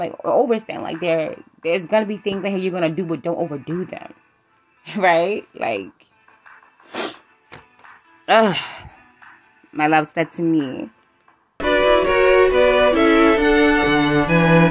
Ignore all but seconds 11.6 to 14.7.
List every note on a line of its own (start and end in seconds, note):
11.60 11.83 D4
11.60 12.91 F#4
11.60 12.05 B4
11.60 12.04 D5
11.84 12.06 E4
12.04 12.51 F#4
12.04 12.49 A#4
12.04 12.49 C#5
12.50 12.93 B3
12.50 12.94 B4
12.50 12.95 D5
12.91 13.37 C#4
12.91 13.35 E4
12.91 14.27 A4
12.91 13.39 E5
13.37 13.81 D4
13.37 14.70 D4
13.37 14.28 F#5
13.86 14.27 D3
14.27 14.70 E3
14.27 14.70 B4
14.27 14.70 G#5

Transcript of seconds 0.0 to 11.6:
Like overstand. Like there there's gonna be things that you're gonna do, but don't overdo them. right? Like, ugh. My love said to me,